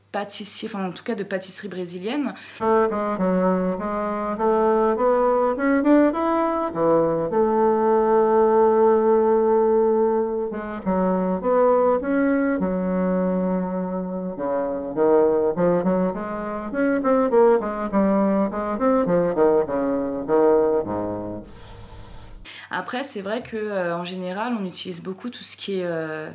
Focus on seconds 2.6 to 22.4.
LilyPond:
\new Staff \with { instrumentName = "bassoon" } { \time 4/4 \tempo 4 = 102 a8 gis8 fis4 gis4 a4 | b4 cis'8 d'8 e'4 e4 | a1~ | a4. gis8 fis4 b4 |
cis'4 fis2. | cis4 dis4 f8 fis8 gis4 | cis'8 c'8 ais8 gis8 g4 gis8 c'8 | f8 dis8 cis4 dis4 gis,4 | }